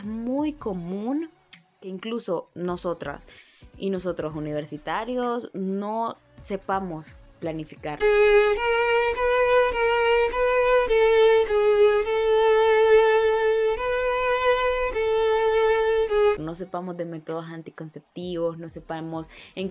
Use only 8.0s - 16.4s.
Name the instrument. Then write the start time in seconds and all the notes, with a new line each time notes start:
violin
8.00 G#4
8.56 A#4
9.15 B4
9.72 A#4
10.32 B4
10.88 A4
11.48 G#4
12.04 A4
13.76 B4
14.93 A4
16.08 G#4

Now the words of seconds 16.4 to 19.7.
no sepamos de métodos anticonceptivos, no sepamos en